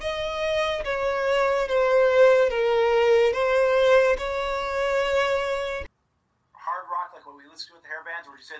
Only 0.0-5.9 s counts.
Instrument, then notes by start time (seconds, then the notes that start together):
violin
0.00 D#5
0.84 C#5
1.67 C5
2.50 A#4
3.33 C5
4.17 C#5